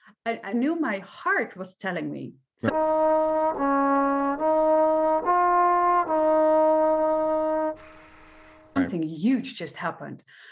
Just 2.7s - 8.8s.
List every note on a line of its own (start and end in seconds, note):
2.70 3.55 D#4
3.57 4.38 C#4
4.38 5.22 D#4
5.25 6.06 F4
6.06 7.76 D#4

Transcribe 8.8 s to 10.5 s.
something huge just happened